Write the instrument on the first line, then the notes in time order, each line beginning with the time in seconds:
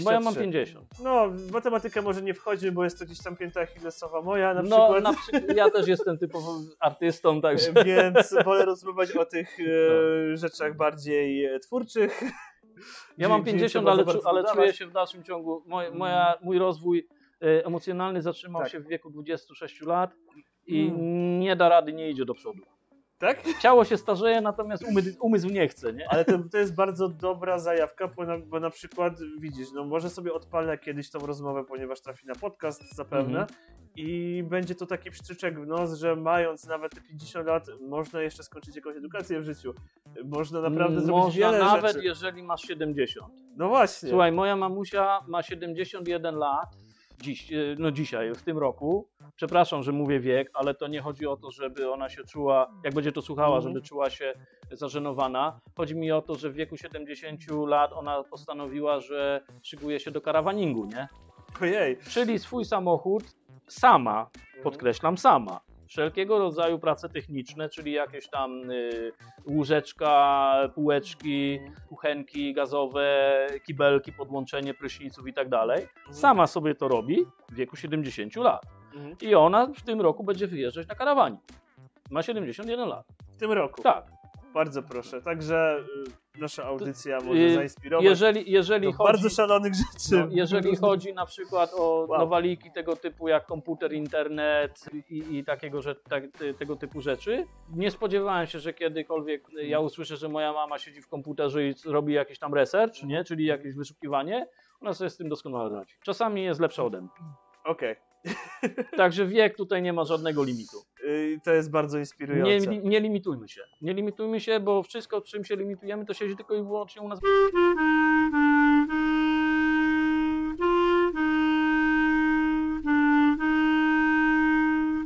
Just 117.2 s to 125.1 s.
clarinet
117.22 G4
117.52 F4
117.74 D#4
118.30 D4
118.86 D#4
120.58 F4
121.12 D#4
122.83 D4
123.37 D#4